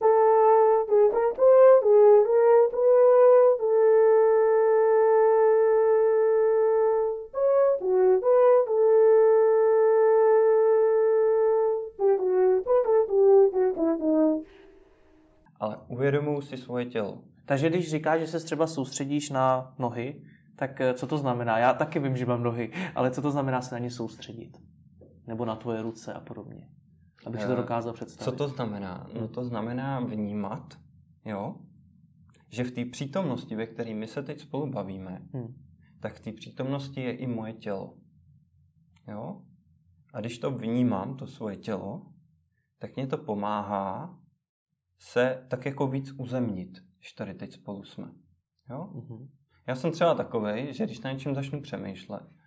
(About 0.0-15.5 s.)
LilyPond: \new Staff \with { instrumentName = "horn" } { \time 4/4 \tempo 4 = 133 a'2 gis'8 ais'8 c''4 | gis'4 ais'4 b'2 | a'1~ | a'1~ |
a'16 cis''4 fis'4 b'4 a'8.~ | a'1~ | a'2~ a'8 g'8 fis'4 | b'8 a'8 g'4 fis'8 e'8 dis'4 | }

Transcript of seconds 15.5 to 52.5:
ale uvědomuji si svoje tělo. Takže když říkáš, že se třeba soustředíš na nohy, tak eh, co to znamená? Já taky vím, že mám nohy, ale co to znamená se na ně soustředit? Nebo na tvoje ruce a podobně? Abych si to Eh, dokázal představit. Co to znamená? No to znamená vnímat, jo, že v té přítomnosti, ve které my se teď spolu bavíme, Hmm. tak v té přítomnosti je i moje tělo. Jo? A když to vnímám, to svoje tělo, tak mě to pomáhá se tak jako víc uzemnit, když tady teď spolu jsme. Jo? Mhm. Já jsem třeba takovej, že když na něčem začnu přemýšlet,